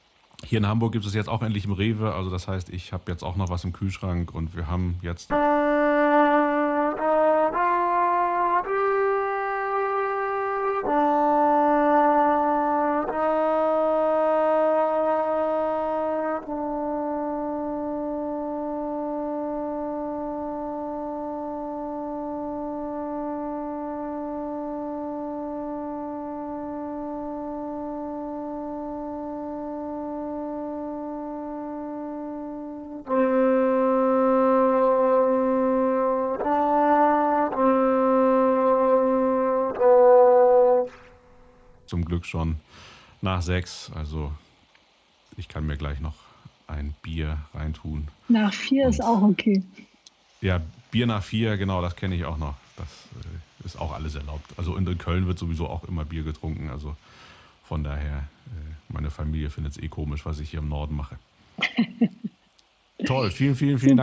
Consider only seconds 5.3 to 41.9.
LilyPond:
\new Staff \with { instrumentName = "trombone" } { \time 4/4 \tempo 4 = 54 d'4. dis'8 f'4 g'4~ | g'4 d'2 dis'4~ | dis'2 d'2~ | d'1~ |
d'1~ | d'1~ | d'4 c'2. | d'4 c'2 b4 | }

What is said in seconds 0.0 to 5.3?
Hier in Hamburg gibt es jetzt auch endlich im Rewe. Also das heißt, ich habe jetzt auch noch was im Kühlschrank und wir haben jetzt